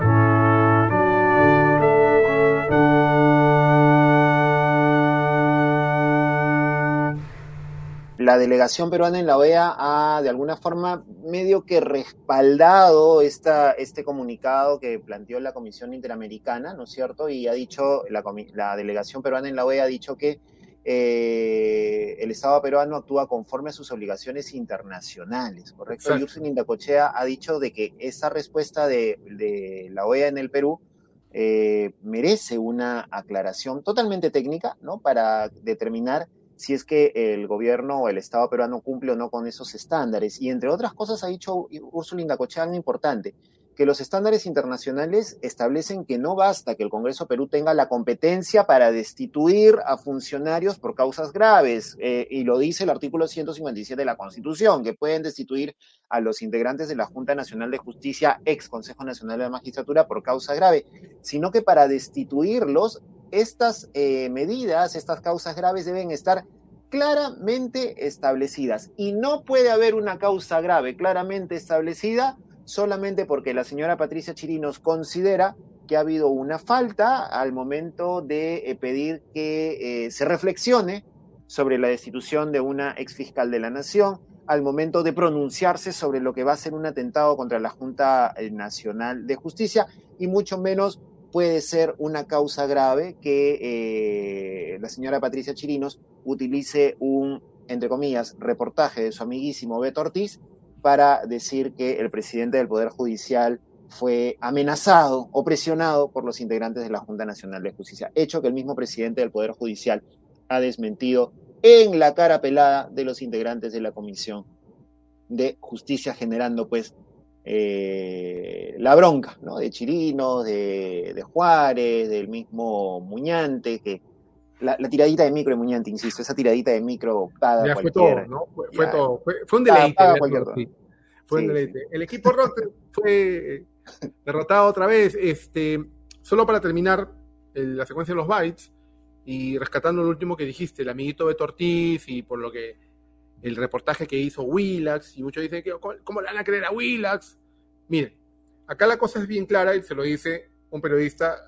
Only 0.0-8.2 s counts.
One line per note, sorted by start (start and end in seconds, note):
0.00 0.90 A2
0.00 0.88 C#4
0.00 0.93 E4
0.00 0.89 A4
0.88 1.35 F#3
0.88 2.23 D4
0.88 1.79 F#4
0.88 1.79 D5
1.36 1.78 D3
1.78 2.68 A3
1.78 7.16 A4
1.78 2.70 E5
2.26 2.67 C#4
2.67 7.17 D3
2.67 7.15 D4
2.67 7.18 F#5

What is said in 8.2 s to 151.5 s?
la delegación peruana en la OEA ha de alguna forma medio que respaldado esta, este comunicado que planteó la Comisión Interamericana, ¿no es cierto? Y ha dicho, la, la delegación peruana en la OEA ha dicho que eh, el Estado peruano actúa conforme a sus obligaciones internacionales, ¿correcto? Y Ursin Indacochea ha dicho de que esa respuesta de, de la OEA en el Perú eh, merece una aclaración totalmente técnica, ¿no? Para determinar si es que el gobierno o el Estado peruano cumple o no con esos estándares. Y entre otras cosas ha dicho Úrsula Indacochea algo importante, que los estándares internacionales establecen que no basta que el Congreso Perú tenga la competencia para destituir a funcionarios por causas graves, eh, y lo dice el artículo 157 de la Constitución, que pueden destituir a los integrantes de la Junta Nacional de Justicia, ex Consejo Nacional de la Magistratura, por causa grave, sino que para destituirlos estas eh, medidas, estas causas graves deben estar claramente establecidas. Y no puede haber una causa grave claramente establecida solamente porque la señora Patricia Chirinos considera que ha habido una falta al momento de eh, pedir que eh, se reflexione sobre la destitución de una exfiscal de la Nación, al momento de pronunciarse sobre lo que va a ser un atentado contra la Junta Nacional de Justicia y mucho menos puede ser una causa grave que eh, la señora Patricia Chirinos utilice un, entre comillas, reportaje de su amiguísimo Beto Ortiz para decir que el presidente del Poder Judicial fue amenazado o presionado por los integrantes de la Junta Nacional de Justicia, hecho que el mismo presidente del Poder Judicial ha desmentido en la cara pelada de los integrantes de la Comisión de Justicia, generando pues eh, la bronca, ¿no? De Chirinos, de, Juárez, del mismo Muñante, que la, tiradita de micro de Muñante, insisto, esa tiradita de micro paga Fue todo, ¿no? Fue, todo. Fue, un deleite. Fue un deleite. El equipo rock fue derrotado otra vez. Este, solo para terminar la secuencia de los bytes y rescatando lo último que dijiste, el amiguito de Ortiz y por lo que el reportaje que hizo Willax, y muchos dicen, que, ¿cómo le van a creer a Willax? Miren, acá la cosa es bien clara y se lo dice un periodista